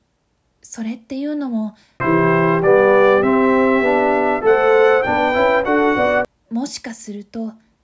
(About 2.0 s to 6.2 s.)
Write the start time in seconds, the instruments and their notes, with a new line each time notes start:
2.00 tuba E3, trombone E4, horn G4, trumpet C5
2.62 tuba G3, trombone B3, trumpet D5
3.22 tuba C4, trombone C4, trumpet E5
3.81 tuba B3, trombone D4
4.41 tuba A3, trombone A4, horn C5, trumpet F#5
5.02 tuba B3, trombone D4, horn B4, trumpet G5
5.33 tuba C#4, trombone E4
5.64 tuba D4, trombone F#4, horn A4, trumpet F#5
5.95 tuba B3, horn D5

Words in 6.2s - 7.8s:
もしかすると、